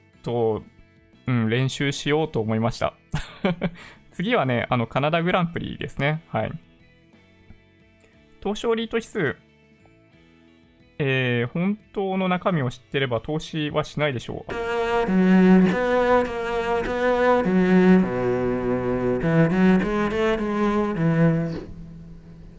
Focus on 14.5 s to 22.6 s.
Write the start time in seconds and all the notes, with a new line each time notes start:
14.50 A#3
15.07 F#3
15.72 B3
16.25 A#3
16.86 B3
17.44 F#3
18.02 B2
19.22 E3
19.50 F#3
19.82 G#3
20.11 A3
20.38 G#3
20.95 E3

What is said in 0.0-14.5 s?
と、うん、練習しようと思いました。次はね、あの、カナダグランプリですね。はい。東証リート指数。えー、本当の中身を知ってれば投資はしないでしょう。